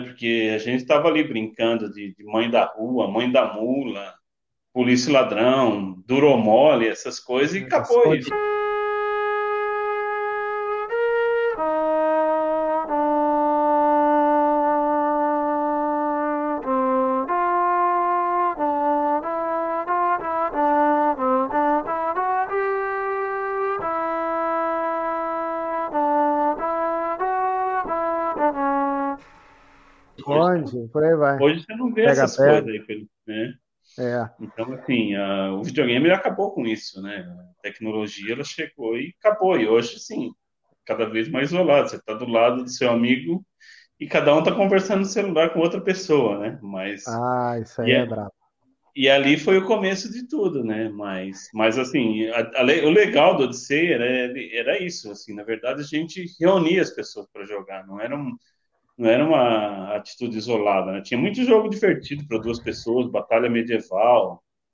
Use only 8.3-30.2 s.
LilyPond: \new Staff \with { instrumentName = "trombone" } { \time 4/4 \tempo 4 = 92 gis'1 | ais'4 dis'2 d'4~ | d'1~ | d'8. c'4 f'2 d'16~ |
d'8. e'4 f'8 e'8 d'4 c'16~ | c'16 d'8 e'8 fis'8 g'2 e'16~ | e'2. d'4 | e'4 fis'4 e'8. d'16 cis'4 | }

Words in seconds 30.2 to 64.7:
Esconde, hoje, por aí vai. Hoje você não vê pega, essas pega. coisas aí, né? É. Então, assim, a, o videogame acabou com isso, né? A tecnologia ela chegou e acabou. E hoje, sim, cada vez mais isolado. Você está do lado do seu amigo e cada um está conversando no celular com outra pessoa, né? Mas. Ah, isso aí é, é brabo. E ali foi o começo de tudo, né? Mas, mas assim, a, a, o legal do Odyssey era, era isso, assim, na verdade a gente reunia as pessoas para jogar, não era, um, não era uma atitude isolada, né? Tinha muito jogo divertido para duas pessoas, batalha medieval,